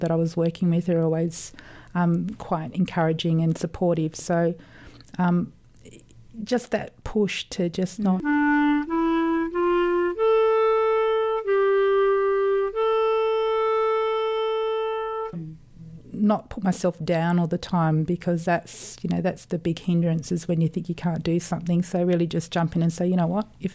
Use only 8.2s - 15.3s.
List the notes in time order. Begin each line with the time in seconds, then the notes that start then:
8.20 D4
8.86 E4
9.51 F4
10.15 A4
11.44 G4
12.72 A4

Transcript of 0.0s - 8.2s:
that I was working with are always um, quite encouraging and supportive. So um, just that push to just not